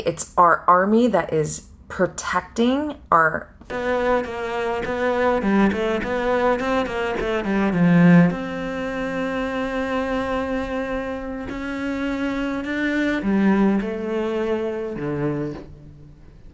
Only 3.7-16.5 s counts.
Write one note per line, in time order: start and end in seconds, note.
3.70 4.24 B3
4.24 4.82 A#3
4.85 5.42 B3
5.42 5.71 G3
5.72 6.01 A3
6.03 6.59 B3
6.59 6.86 C4
6.86 7.15 A#3
7.20 7.44 A3
7.44 7.73 G3
7.73 8.30 F3
8.30 11.47 C4
11.49 12.64 C#4
12.64 13.22 D4
13.22 13.80 G3
13.80 14.96 A3
14.96 15.53 D3